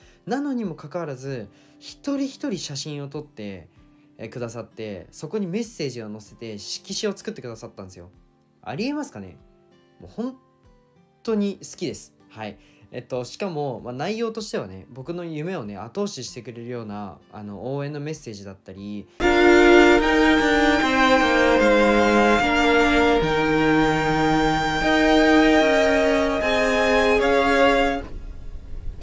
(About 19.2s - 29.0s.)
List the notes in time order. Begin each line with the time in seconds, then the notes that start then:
19.20 D4 F4 A#4 F5
19.99 D#4 G5
20.40 D4
20.81 C4 C5
21.20 A#3
21.59 G#3 F5
22.40 A#3 D4 A#4
23.21 D#3 D#4 G5
24.81 D#4 A#4 D#5
25.60 C#4
26.40 C4 G#4 G#5
27.19 C#4 C#5 F5